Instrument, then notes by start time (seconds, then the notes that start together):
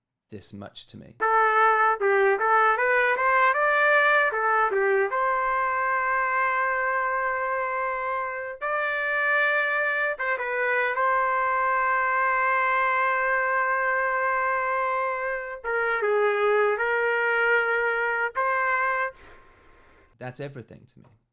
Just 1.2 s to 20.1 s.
trumpet
1.20 A4
2.00 G4
2.39 A4
2.77 B4
3.16 C5
3.53 D5
4.32 A4
4.71 G4
5.10 C5
8.61 D5
10.18 C5
10.38 B4
10.95 C5
15.64 A#4
16.02 G#4
16.77 A#4
18.35 C5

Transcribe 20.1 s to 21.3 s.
That's everything to me.